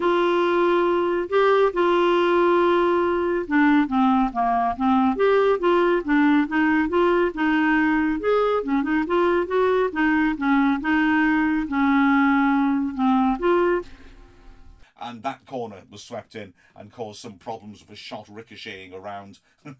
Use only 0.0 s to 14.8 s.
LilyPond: \new Staff \with { instrumentName = "clarinet" } { \time 4/4 \tempo 4 = 139 f'2. g'4 | f'1 | d'4 c'4 ais4 c'4 | g'4 f'4 d'4 dis'4 |
f'4 dis'2 gis'4 | cis'8 dis'8 f'4 fis'4 dis'4 | cis'4 dis'2 cis'4~ | cis'2 c'4 f'4 | }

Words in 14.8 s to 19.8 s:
And that corner was swept in and caused some problems with a shot ricocheting around.